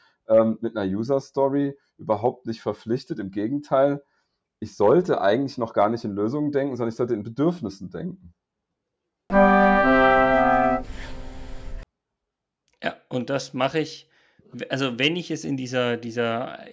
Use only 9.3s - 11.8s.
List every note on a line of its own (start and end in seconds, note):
9.30 9.80 G3
9.30 9.81 B3
9.30 10.82 G4
9.30 9.83 D5
9.81 10.82 C3
9.81 10.31 C4
9.81 10.83 E5
10.31 10.81 B3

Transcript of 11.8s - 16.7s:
Ja, und das mache ich, also wenn ich es in dieser, dieser,